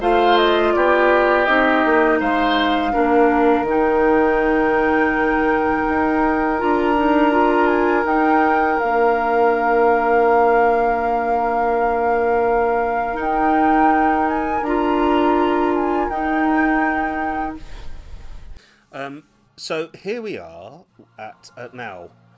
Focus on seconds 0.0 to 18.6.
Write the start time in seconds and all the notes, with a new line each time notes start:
0.00 A3 F4 C5 F5
0.37 D#5
0.73 B3 G4 D5
1.45 C4 D#4 D#5
1.85 A#3
2.19 G#3 C5 F5
2.92 A#3 D4 A#4
3.62 D#3
3.68 D#4 G5
5.89 D#4
6.58 D4 F4 A#5
6.96 D#4
7.31 F4
7.67 G#5
8.04 D#4 G5
8.79 A#3 D4 F5
13.14 D#4 G5
14.28 G#5
14.61 D4 F4 A#5
15.74 G#5
16.09 D#4 G5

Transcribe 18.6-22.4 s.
Um, so here we are at, at now.